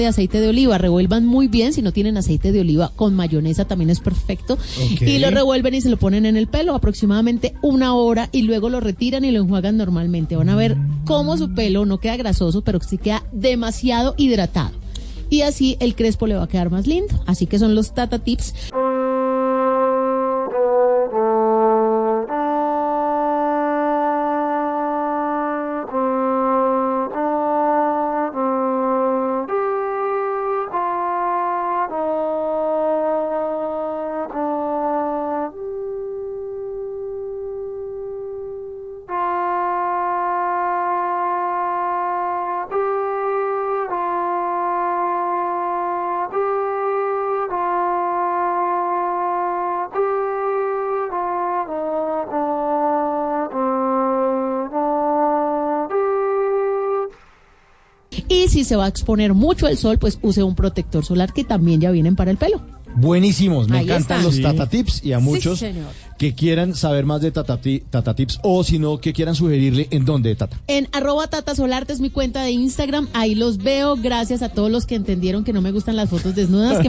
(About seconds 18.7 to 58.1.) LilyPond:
\new Staff \with { instrumentName = "trombone" } { \time 4/4 \tempo 4 = 50 c'4. b8 a4 d'4~ | d'2 c'4 d'4 | c'4 g'4 f'4 dis'4~ | dis'4 d'4 g'2~ |
g'4 f'2. | g'4 f'2 g'4 | f'2 g'4 f'8 dis'8 | d'4 c'4 d'4 g'4 | }